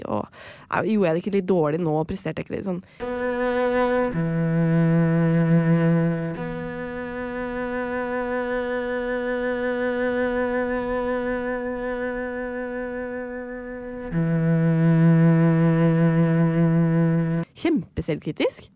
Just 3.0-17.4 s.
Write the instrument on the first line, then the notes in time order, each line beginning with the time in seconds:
cello
3.00 B3
4.13 E3
6.36 B3
14.11 E3